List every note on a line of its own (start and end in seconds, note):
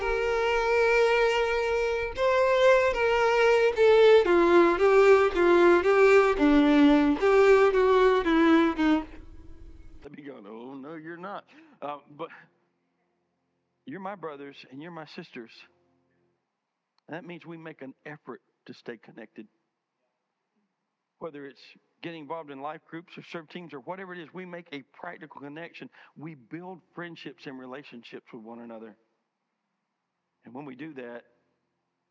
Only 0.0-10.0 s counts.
0.00 2.12 A#4
2.16 2.93 C5
2.93 3.72 A#4
3.76 4.25 A4
4.25 4.78 F4
4.78 5.31 G4
5.35 5.83 F4
5.83 6.36 G4
6.38 7.17 D4
7.20 7.73 G4
7.73 8.24 F#4
8.24 8.76 E4
8.76 9.02 D#4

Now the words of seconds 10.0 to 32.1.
I'd be going, oh, no, you're not. Uh, but you're my brothers and you're my sisters. And that means we make an effort to stay connected. Whether it's getting involved in life groups or serve teams or whatever it is, we make a practical connection. We build friendships and relationships with one another. And when we do that,